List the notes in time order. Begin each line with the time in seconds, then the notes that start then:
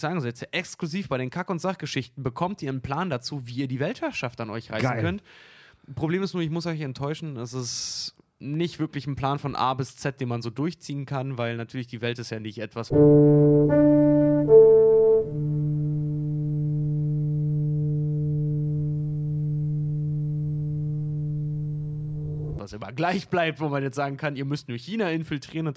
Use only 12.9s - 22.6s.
12.91 D3
13.68 D4
14.46 A3
15.24 D3